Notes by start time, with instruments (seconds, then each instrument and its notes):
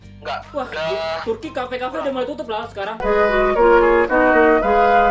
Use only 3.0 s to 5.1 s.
3.00 bassoon G#3, clarinet G#4, oboe B4, flute D#5
3.28 clarinet F#4
3.54 bassoon A#3, clarinet F4, oboe A#4, flute C#5
3.80 oboe G#4
4.07 bassoon B3, clarinet D#4, oboe F#4, flute D#5
4.32 bassoon A#3
4.61 bassoon G#3, clarinet G#4, oboe B4, flute F5